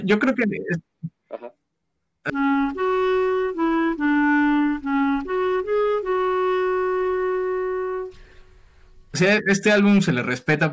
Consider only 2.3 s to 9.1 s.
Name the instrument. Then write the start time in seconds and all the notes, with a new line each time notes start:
clarinet
2.30 C#4
2.74 F#4
3.53 E4
3.96 D4
4.81 C#4
5.24 F#4
5.63 G#4
6.02 F#4